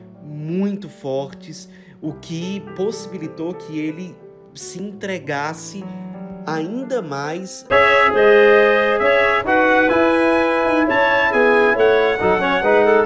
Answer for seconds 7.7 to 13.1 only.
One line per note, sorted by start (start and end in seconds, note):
7.70 8.12 C#4
7.70 9.44 G#4
7.70 8.12 C#5
7.70 8.14 E5
8.13 9.00 G#3
8.13 9.01 C5
8.13 8.99 D#5
8.99 9.44 C#4
8.99 9.45 C#5
8.99 9.42 E5
9.44 9.88 D#4
9.44 9.88 F#4
9.44 10.87 B4
9.44 9.89 F#5
9.88 12.18 E4
9.88 10.64 E4
9.88 10.87 G#5
10.64 10.86 D#4
10.87 11.33 C#4
10.87 11.30 C#5
10.87 11.32 A5
11.31 11.76 B3
11.31 11.74 G#4
11.31 11.76 G#5
11.74 12.20 A3
11.74 12.18 C#5
11.74 13.05 F#5
12.19 12.62 F#3
12.19 12.39 D#4
12.19 12.41 A4
12.39 12.61 C#4
12.39 12.63 C#5
12.62 13.05 G#3
12.62 13.05 D#4
12.62 12.84 B4
12.84 13.05 A4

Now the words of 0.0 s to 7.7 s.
muito fortes, o que possibilitou que ele se entregasse ainda mais